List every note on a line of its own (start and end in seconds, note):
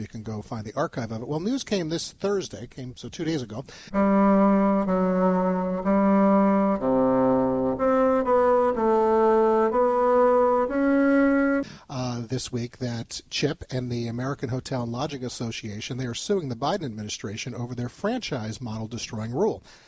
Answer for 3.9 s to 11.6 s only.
3.93 4.86 G3
4.86 5.83 F#3
5.84 6.79 G3
6.79 7.76 C3
7.78 8.24 C4
8.24 8.73 B3
8.75 9.71 A3
9.71 10.67 B3
10.67 11.63 C#4